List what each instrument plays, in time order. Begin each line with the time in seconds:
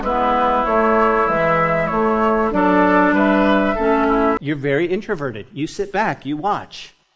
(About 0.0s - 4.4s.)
0.00 bassoon G#3, clarinet B3, oboe E4, flute B4
0.65 bassoon A3, clarinet A3, flute C#5
1.26 clarinet E3, bassoon G#3, flute E5
1.86 clarinet A3, bassoon A3, flute C#5
2.51 bassoon F#3, clarinet D4, oboe A4, flute D5
3.12 bassoon G3, oboe B4, flute E5
3.75 bassoon A3, clarinet C#4, oboe A4
4.08 oboe E4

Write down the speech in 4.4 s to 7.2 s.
You're very introverted. You sit back, you watch.